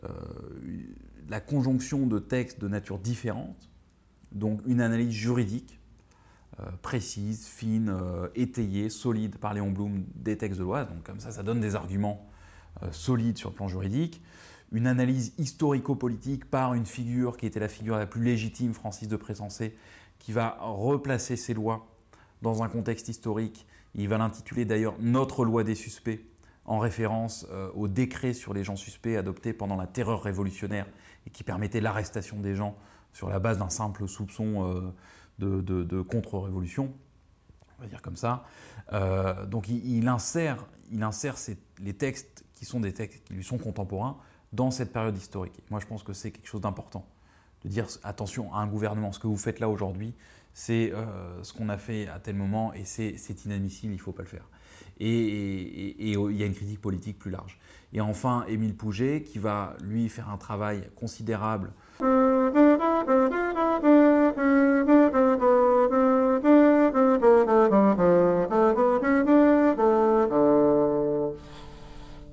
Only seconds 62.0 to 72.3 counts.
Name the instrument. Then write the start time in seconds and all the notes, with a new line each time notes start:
bassoon
62.00 C4
62.53 D4
62.78 E4
63.06 C4
63.30 F4
63.54 E4
63.81 D4
64.36 C#4
64.85 D4
65.12 C4
65.38 B3
65.89 C4
66.42 D4
66.93 C4
67.20 A#3
67.45 A3
67.69 G3
67.96 F3
68.49 A3
68.74 B3
69.01 C#4
69.24 D4
69.76 A3
70.29 D3